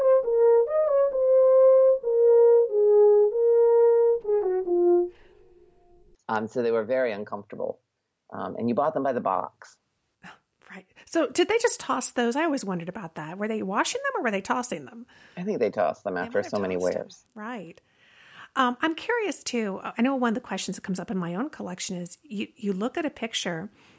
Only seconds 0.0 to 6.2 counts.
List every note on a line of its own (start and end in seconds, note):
0.00 0.22 C5
0.24 0.67 A#4
0.67 0.88 D#5
0.88 1.10 C#5
1.11 2.00 C5
2.03 2.69 A#4
2.69 3.31 G#4
3.31 4.20 A#4
4.24 4.42 G#4
4.42 4.64 F#4
4.65 5.10 F4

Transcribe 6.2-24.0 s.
Um, so they were very uncomfortable. Um, and you bought them by the box. Right. So did they just toss those? I always wondered about that. Were they washing them or were they tossing them? I think they tossed them after so many wears. Them. Right. Um, I'm curious too. I know one of the questions that comes up in my own collection is you, you look at a picture